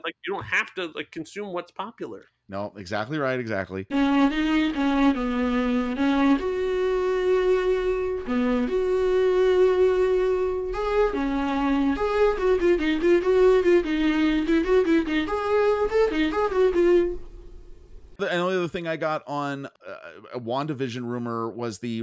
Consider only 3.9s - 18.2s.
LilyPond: \new Staff \with { instrumentName = "viola" } { \time 4/4 \tempo 4 = 145 cis'4 dis'4 cis'4 b4~ | b4 cis'4 fis'2~ | fis'2~ fis'8 b4 fis'8~ | fis'1~ |
fis'8 gis'4 cis'2 gis'8~ | gis'8 fis'8 f'8 dis'8 f'8 fis'4 f'8 | dis'4. e'8 fis'8 e'8 dis'8 gis'8~ | gis'4 a'8 dis'8 gis'8 fis'8 f'4 | }